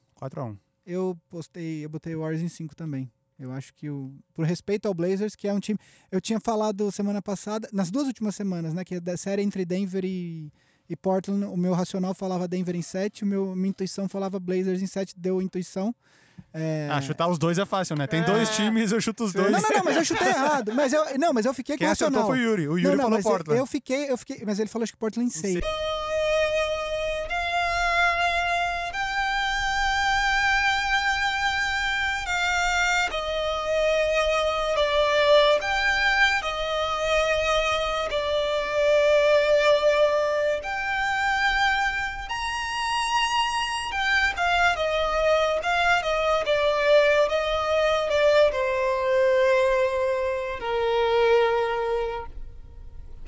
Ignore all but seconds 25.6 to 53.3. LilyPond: \new Staff \with { instrumentName = "violin" } { \time 4/4 \tempo 4 = 72 dis''2 f''2 | g''1 | f''4 dis''2 d''4 | g''4 dis''2 d''4~ |
d''2 g''2 | ais''2 g''8 f''8 dis''4 | f''8 dis''8 d''4 dis''4 d''8 c''8~ | c''2 ais'2 | }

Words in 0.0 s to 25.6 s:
4x1. Eu postei, eu botei o Warriors em 5 também. Eu acho que o, por respeito ao Blazers, que é um time. Eu tinha falado semana passada, nas duas últimas semanas, né? Que é da série entre Denver e, e Portland, o meu racional falava Denver em 7, o meu, minha intuição falava Blazers em 7, deu intuição. É... Ah, chutar os dois é fácil, né? Tem dois times, eu chuto os dois. Não, não, não, mas eu chutei errado. Mas eu, não, mas eu fiquei Quem com o racional. foi o Yuri. O Yuri não, não, falou Portland. Eu fiquei, eu fiquei, mas ele falou acho que Portland em Em 6.